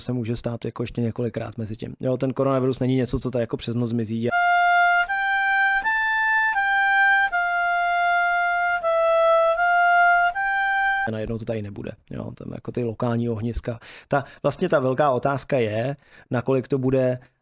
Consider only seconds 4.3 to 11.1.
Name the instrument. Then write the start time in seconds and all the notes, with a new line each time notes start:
clarinet
4.30 F5
5.07 G5
5.83 A5
6.54 G5
7.31 F5
8.81 E5
9.56 F5
10.33 G5